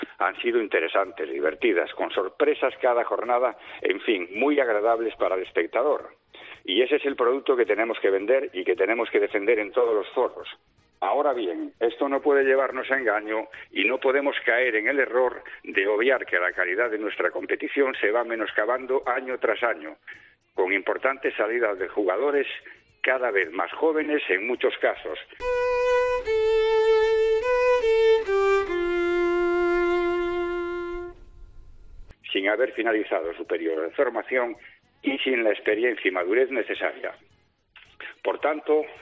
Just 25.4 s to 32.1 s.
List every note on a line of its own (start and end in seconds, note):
25.40 26.21 B4
26.25 27.42 A4
27.42 27.81 B4
27.81 28.22 A4
28.26 28.66 G4
28.68 31.11 F4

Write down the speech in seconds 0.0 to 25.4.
han sido interesantes, divertidas, con sorpresas cada jornada, en fin, muy agradables para el espectador. Y ese es el producto que tenemos que vender y que tenemos que defender en todos los foros. Ahora bien, esto no puede llevarnos a engaño y no podemos caer en el error de obviar que la calidad de nuestra competición se va menoscabando año tras año, con importantes salidas de jugadores cada vez más jóvenes en muchos casos,